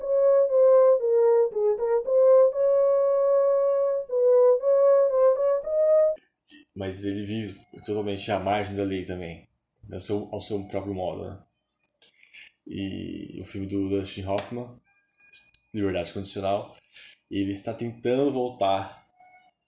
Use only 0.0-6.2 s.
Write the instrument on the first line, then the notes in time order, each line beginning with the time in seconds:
horn
0.00 C#5
0.49 C5
1.00 A#4
1.52 G#4
1.78 A#4
2.05 C5
2.52 C#5
4.08 B4
4.59 C#5
5.10 C5
5.35 C#5
5.63 D#5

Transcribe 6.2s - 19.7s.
mas ele vive totalmente à margem da lei também, ao seu, ao seu próprio modo, né? E o filme do Dustin Hoffman, Liberdade Condicional, ele está tentando voltar